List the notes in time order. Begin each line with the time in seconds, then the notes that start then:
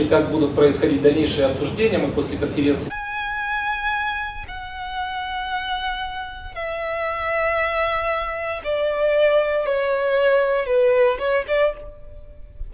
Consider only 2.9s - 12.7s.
2.90 G#5
4.48 F#5
6.54 E5
8.64 D5
9.65 C#5
10.66 B4
11.19 C#5
11.47 D5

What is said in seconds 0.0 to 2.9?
и как будут происходить дальнейшие обсуждения. Мы после конференции